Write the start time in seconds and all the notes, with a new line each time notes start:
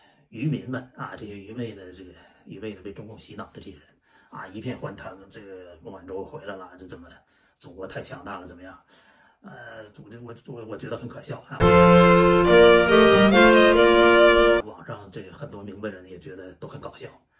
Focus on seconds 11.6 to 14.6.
11.60 F3 F4 A4 C5
12.44 A#3 A#4 D5
12.88 A3 G4 D#5
13.12 G3
13.31 A3 F4 C5 F5
13.53 D#5
13.74 A#3 A#4 D5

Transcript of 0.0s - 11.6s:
渔民们啊，这些愚昧的这个愚昧的被中共洗脑的这些人啊，一片欢腾，这个孟晚舟回来了，这怎么祖国太强大了？怎么样？呃，我这我我我觉得很可笑啊。